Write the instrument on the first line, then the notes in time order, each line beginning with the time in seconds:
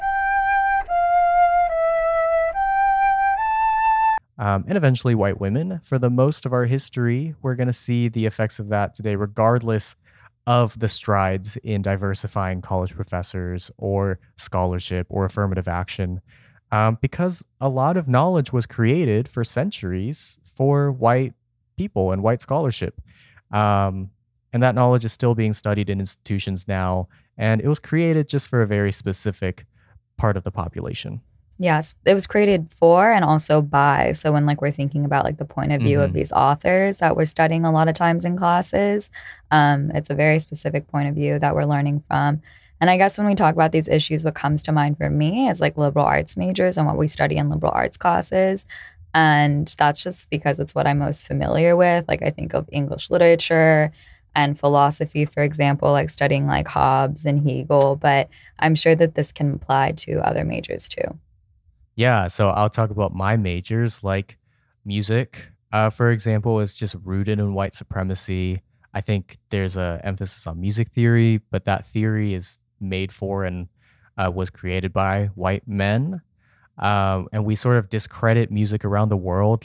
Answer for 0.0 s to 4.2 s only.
flute
0.00 G5
0.87 F5
1.68 E5
2.53 G5
3.36 A5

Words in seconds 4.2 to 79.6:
um, and eventually white women, for the most of our history, we're going to see the effects of that today, regardless of the strides in diversifying college professors or scholarship or affirmative action. Um, because a lot of knowledge was created for centuries for white people and white scholarship. Um, and that knowledge is still being studied in institutions now and it was created just for a very specific part of the population. yes it was created for and also by so when like we're thinking about like the point of view of Mhm. these authors that we're studying a lot of times in classes um, it's a very specific point of view that we're learning from and i guess when we talk about these issues what comes to mind for me is like liberal arts majors and what we study in liberal arts classes and that's just because it's what i'm most familiar with like i think of english literature and philosophy, for example, like studying like Hobbes and Hegel, but I'm sure that this can apply to other majors too. Yeah, so I'll talk about my majors like music, uh, for example, is just rooted in white supremacy. I think there's a emphasis on music theory, but that theory is made for and uh, was created by white men. Um, and we sort of discredit music around the world.